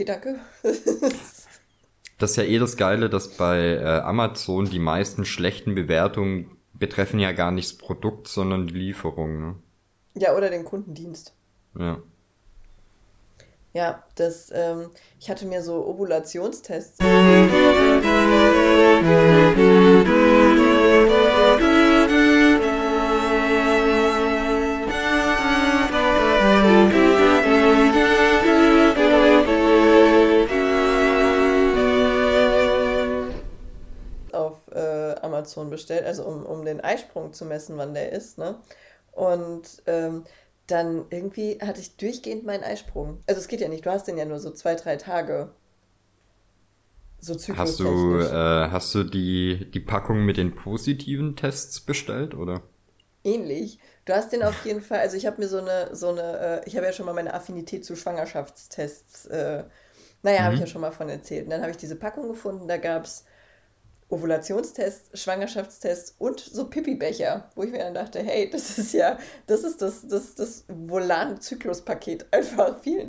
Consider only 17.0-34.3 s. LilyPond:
<<
  \new Staff \with { instrumentName = "violin" } { \time 4/4 \tempo 4 = 118 cis''4 d''4 e''8 d''8 cis''4 | b'4 a'4 b'4 cis''4 | d''4 e''4 fis''4 e''4~ | e''2.~ e''8 fis''8~ |
fis''4. d''2 e''8~ | e''4. fis''4 e''4 d''8~ | d''8 cis''2 e''4.~ | e''4 d''2. | }
  \new Staff \with { instrumentName = "violin" } { \time 4/4 a'8 gis'8 fis'4 b'4. a'8 | gis'4 fis'4 e'2 | b'4 a'2.~ | a'1~ |
a'4. b'4. a'8 g'8~ | g'8 a'2. gis'16 a'16 | gis'8 a'2 fis'4.~ | fis'1 | }
  \new Staff \with { instrumentName = "viola" } { \time 4/4 fis'8 e'8 d'8 cis'8 e'2~ | e'8 d'8 cis'4 b4. a8~ | a8 gis8 e'4 d'4 cis'4~ | cis'2.~ cis'8 d'8~ |
d'2~ d'8 g'8 f'8 e'8 | d'8 cis'4 d'4 e'4 d'8~ | d'8 e'2 cis'4.~ | cis'4 b2. | }
  \new Staff \with { instrumentName = "cello" } { \time 4/4 fis4 b8 a8 gis4 a4 | e4 fis4 gis4 a4 | b4 cis'4 d'4 a4~ | a2.~ a8 d'8~ |
d'8 cis'4 b8 a8 g4 c'8 | b8 a4 d'4 cis'4 b8~ | b8 a2 ais4.~ | ais4 b2. | }
>>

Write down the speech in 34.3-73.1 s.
auf äh, Amazon bestellt, also um, um den Eisprung zu messen, wann der ist, ne? Und ähm, dann irgendwie hatte ich durchgehend meinen Eisprung. Also es geht ja nicht, du hast den ja nur so zwei, drei Tage. So Hast du, äh, hast du die, die Packung mit den positiven Tests bestellt, oder? Ähnlich. Du hast den auf jeden Fall, also ich habe mir so eine, so eine, äh, ich habe ja schon mal meine Affinität zu Schwangerschaftstests, äh, naja, habe ich ja schon mal von erzählt. Und dann habe ich diese Packung gefunden, da gab es Ovulationstest, Schwangerschaftstest und so Pipi-Becher, wo ich mir dann dachte, hey, das ist ja, das ist das, das, das Volan-Zyklus-Paket. Einfach vielen